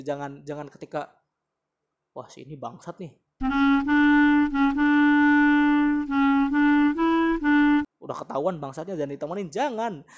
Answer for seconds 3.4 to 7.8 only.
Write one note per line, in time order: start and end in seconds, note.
3.41 3.49 C4
3.49 3.82 C#4
3.85 4.50 D4
4.50 4.73 C#4
4.74 6.07 D4
6.07 6.49 C#4
6.49 6.94 D4
6.94 7.39 E4
7.40 7.84 D4